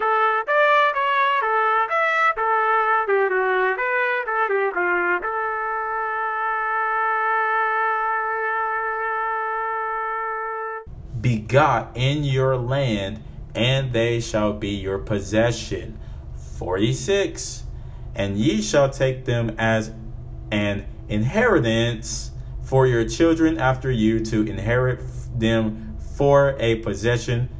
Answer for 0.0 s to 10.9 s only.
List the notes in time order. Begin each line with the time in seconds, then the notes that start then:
0.00 A4
0.47 D5
0.94 C#5
1.41 A4
1.89 E5
2.36 A4
3.07 G4
3.29 F#4
3.77 B4
4.26 A4
4.49 G4
4.75 F4
5.22 A4